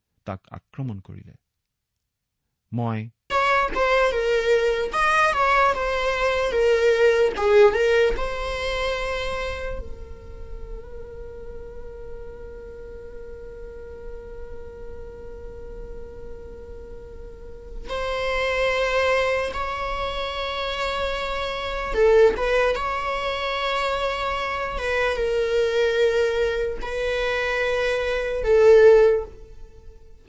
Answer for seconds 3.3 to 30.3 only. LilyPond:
\new Staff \with { instrumentName = "viola" } { \time 4/4 \tempo 4 = 74 cis''8 c''8 ais'4 dis''8 cis''8 c''4 | ais'4 gis'8 ais'8 c''2 | ais'1~ | ais'1~ |
ais'2 c''2 | cis''2. a'8 b'8 | cis''2~ cis''8 b'8 ais'4~ | ais'4 b'2 a'4 | }